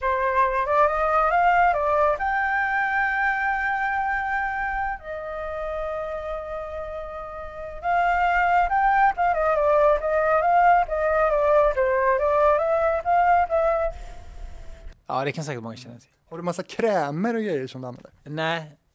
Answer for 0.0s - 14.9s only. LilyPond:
\new Staff \with { instrumentName = "flute" } { \time 4/4 \tempo 4 = 138 c''4. d''8 dis''4 f''4 | d''4 g''2.~ | g''2.~ g''8 dis''8~ | dis''1~ |
dis''2 f''2 | g''4 f''8 dis''8 d''4 dis''4 | f''4 dis''4 d''4 c''4 | d''4 e''4 f''4 e''4 | }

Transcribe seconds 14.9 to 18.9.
Ja, det kan säkert många känna till. Har du massa krämer och grejer som du använder? Nej,